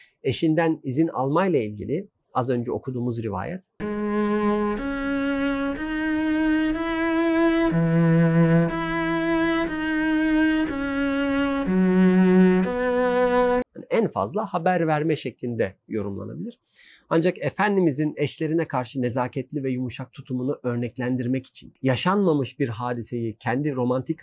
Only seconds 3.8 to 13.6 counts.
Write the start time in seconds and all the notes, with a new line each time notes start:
3.80 G#3
4.77 C#4
5.76 D#4
6.74 E4
7.71 E3
8.69 E4
9.67 D#4
10.69 C#4
11.66 F#3
12.63 B3